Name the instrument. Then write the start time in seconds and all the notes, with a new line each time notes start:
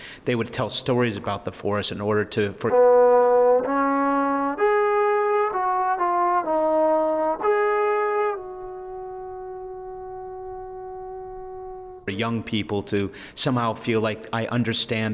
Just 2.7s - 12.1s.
trombone
2.70 B3
3.64 C#4
4.57 G#4
5.53 F#4
5.98 F4
6.44 D#4
7.43 G#4
8.35 F#4